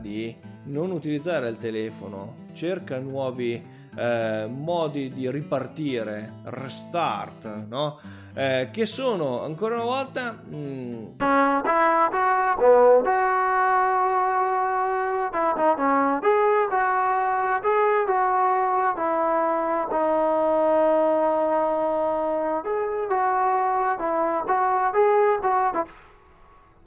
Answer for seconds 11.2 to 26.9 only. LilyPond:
\new Staff \with { instrumentName = "trombone" } { \time 4/4 \tempo 4 = 131 cis'4 e'4 fis'4 b4 | fis'1~ | fis'4 e'8 dis'8 cis'4 gis'4 | fis'2 gis'4 fis'4~ |
fis'4 e'2 dis'4~ | dis'1~ | dis'4 gis'4 fis'2 | e'4 fis'4 gis'4 fis'8. e'16 | }